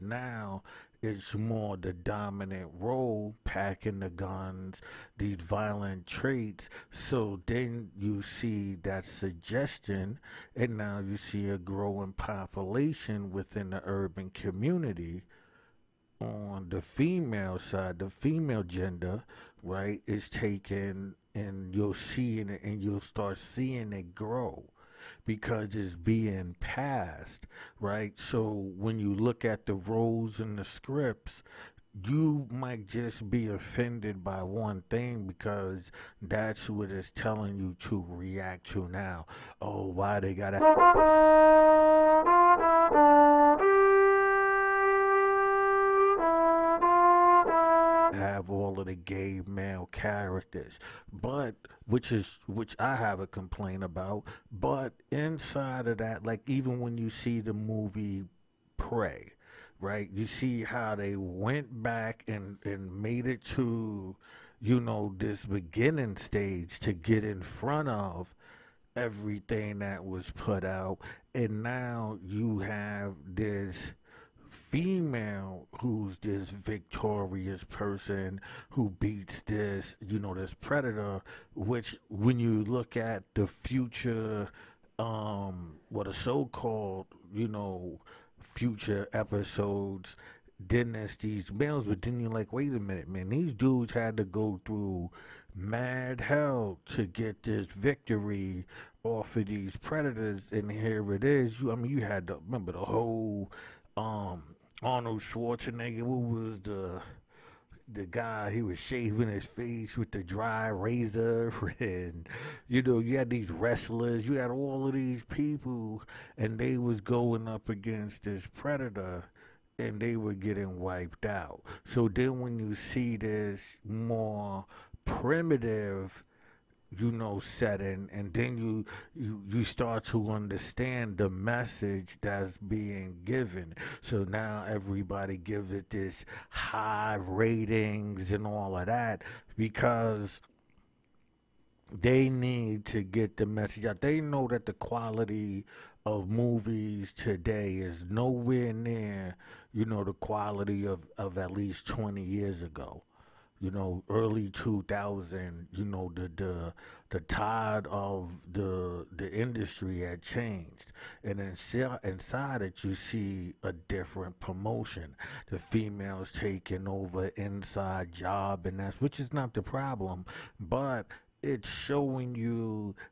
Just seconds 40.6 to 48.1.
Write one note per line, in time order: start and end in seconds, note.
40.60 40.76 D#4
40.78 40.95 F4
40.97 42.25 D#4
42.25 42.58 F4
42.59 42.92 E4
42.93 43.58 D4
43.59 46.18 G4
46.18 46.81 E4
46.81 47.46 F4
47.47 48.12 E4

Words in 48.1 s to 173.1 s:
have all of the gay male characters? But which is which I have a complaint about. But inside of that, like even when you see the movie Prey, right? You see how they went back and, and made it to, you know, this beginning stage to get in front of everything that was put out, and now you have this female who's this victorious person who beats this, you know, this predator, which when you look at the future, um, what a so called, you know, future episodes, there's these males, but then you're like, wait a minute, man, these dudes had to go through mad hell to get this victory off of these predators, and here it is. You, I mean, you had to remember the whole um, Arnold Schwarzenegger, what was the the guy he was shaving his face with the dry razor and you know you had these wrestlers you had all of these people and they was going up against this predator and they were getting wiped out. So then when you see this more primitive you know setting and then you you you start to understand the message that's being given. So now everybody gives it this high ratings and all of that because they need to get the message out. They know that the quality of movies today is nowhere near you know the quality of of at least 20 years ago you know, early 2000, you know, the the the tide of the the industry had changed, and inside inside it, you see a different promotion. The females taking over inside job, and that's which is not the problem, but it's showing you